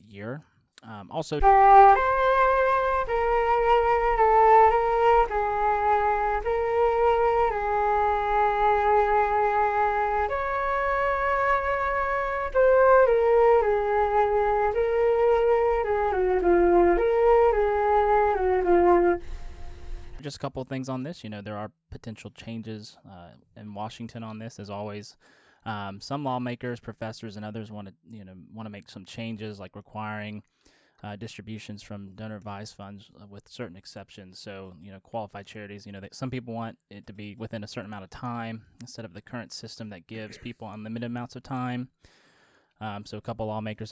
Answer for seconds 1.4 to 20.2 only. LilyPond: \new Staff \with { instrumentName = "flute" } { \time 4/4 \tempo 4 = 108 g'4 c''2 ais'4~ | ais'4 a'4 ais'4 gis'4~ | gis'4 ais'2 gis'4~ | gis'1 |
cis''1 | c''4 ais'4 gis'2 | ais'2 gis'8 fis'8 f'4 | ais'4 gis'4. fis'8 f'4 | }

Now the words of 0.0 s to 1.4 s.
year. Um, also,